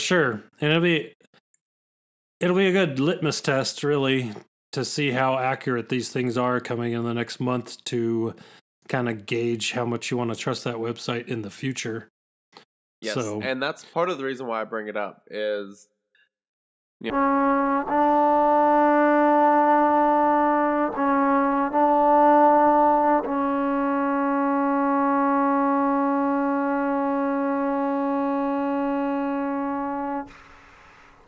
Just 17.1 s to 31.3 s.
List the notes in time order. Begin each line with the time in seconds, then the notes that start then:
17.10 C#4
17.88 D4
20.95 C#4
21.71 D4
23.24 C#4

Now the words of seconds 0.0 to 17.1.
sure. And it'll be it'll be a good litmus test really to see how accurate these things are coming in the next month to kind of gauge how much you want to trust that website in the future. Yes, So- and that's part of the reason why I bring it up is you